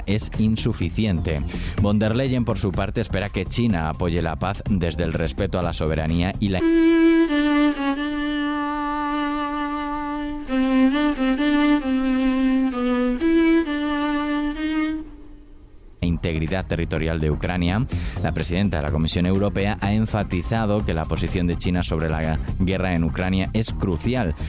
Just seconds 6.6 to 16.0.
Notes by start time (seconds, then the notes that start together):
6.60 E4
7.28 D4
7.76 C#4
7.96 D4
10.48 C4
10.91 D4
11.16 C4
11.37 D4
11.80 C4
12.72 B3
13.20 E4
13.65 D4
14.55 D#4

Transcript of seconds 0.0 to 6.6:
es insuficiente. Von der Leyen, por su parte, espera que China apoye la paz desde el respeto a la soberanía y la